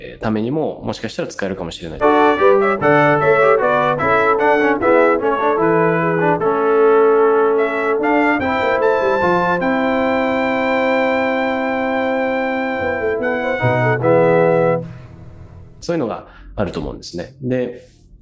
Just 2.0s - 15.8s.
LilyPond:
<<
  \new Staff \with { instrumentName = "trumpet" } { \time 4/4 \tempo 4 = 150 d''4. e''8 fis''4 e''4 | d''4 e''4 fis''4 e''4 | cis''4 b'2 a'4~ | a'2 e''4 f''4 |
g''4 a''2 g''4~ | g''1~ | g''1 | fis''2 e''2 | }
  \new Staff \with { instrumentName = "horn" } { \time 4/4 a'4 b'8 cis''8 d''4 cis''4 | b'4 a'2 gis'4 | a'2 gis'4 a'4~ | a'1 |
c''1~ | c''1~ | c''1 | a'8 c''8 b'8 a'8 gis'2 | }
  \new Staff \with { instrumentName = "trombone" } { \time 4/4 fis'4 g'4 a'4. g'8 | fis'4 e'4 d'8 cis'8 b4 | cis'8 d'8 e'4. d'8 cis'4~ | cis'2. d'4 |
e'2 f'4 e'4~ | e'1~ | e'1~ | e'4 dis'4 b2 | }
  \new Staff \with { instrumentName = "tuba" } { \time 4/4 d'4 g4 d4 a4 | b4 cis'4 d'4 e'4 | a4 e2 a4~ | a2. d'4 |
c'8 ais8 a8 g8 f4 c'4~ | c'1~ | c'2. b8 a8 | b4 b,4 e2 | }
>>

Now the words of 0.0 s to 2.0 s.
ためにも、もしかしたら使えるかもしれない。